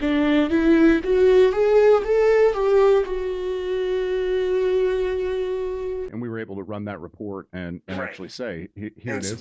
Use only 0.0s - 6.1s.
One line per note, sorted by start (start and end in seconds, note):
0.00 0.49 D4
0.49 1.00 E4
1.03 1.52 F#4
1.52 2.02 G#4
2.03 2.53 A4
2.53 3.04 G4
3.05 6.08 F#4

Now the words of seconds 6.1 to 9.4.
And we were able to run that report and, and Right. actually say, here And it is.